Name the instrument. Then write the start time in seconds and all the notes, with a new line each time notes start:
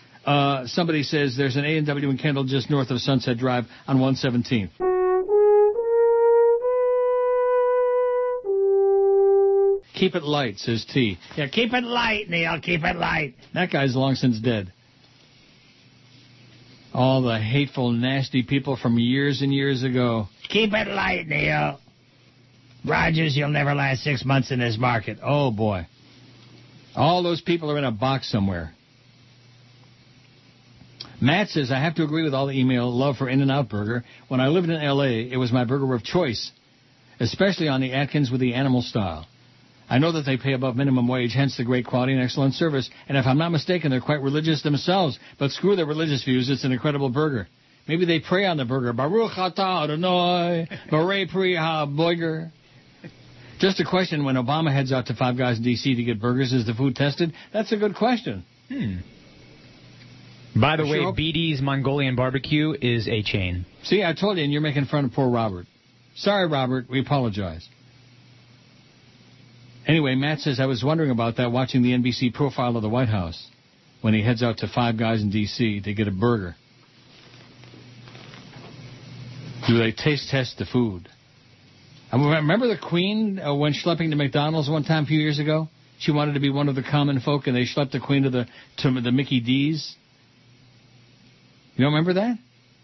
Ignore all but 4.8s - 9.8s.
horn
4.80 F#4
5.28 G#4
5.74 A#4
6.60 B4
8.44 G4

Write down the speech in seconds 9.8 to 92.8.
Keep it light, says T. Yeah, keep it light, Neil. Keep it light. That guy's long since dead. All the hateful, nasty people from years and years ago. Keep it light, Neil. Rogers, you'll never last six months in this market. Oh, boy. All those people are in a box somewhere. Matt says, I have to agree with all the email love for In-N-Out Burger. When I lived in L.A., it was my burger of choice, especially on the Atkins with the animal style. I know that they pay above minimum wage, hence the great quality and excellent service. And if I'm not mistaken, they're quite religious themselves. But screw their religious views, it's an incredible burger. Maybe they pray on the burger. Baruch atah Adonai, Barei pri ha-boiger. Just a question, when Obama heads out to Five Guys in D.C. to get burgers, is the food tested? That's a good question. Hmm. By the way, sure BD's Mongolian Barbecue is a chain. See, I told you, and you're making fun of poor Robert. Sorry, Robert. We apologize. Anyway, Matt says, I was wondering about that watching the NBC profile of the White House when he heads out to Five Guys in D.C. to get a burger. Do they taste test the food? I remember the Queen uh, when schlepping to McDonald's one time a few years ago? She wanted to be one of the common folk, and they schlepped the Queen to the to the Mickey D's. You don't remember that?